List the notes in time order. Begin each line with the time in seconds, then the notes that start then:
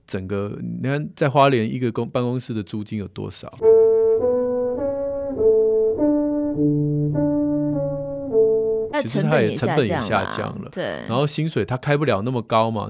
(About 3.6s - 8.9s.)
3.61 A3
4.20 B3
4.77 C#4
5.36 A3
5.98 D4
6.54 D3
7.14 D4
7.72 C#4
8.30 A3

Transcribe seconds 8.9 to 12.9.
其实它也成本也下降了。对，然后薪水它开不了那么高嘛。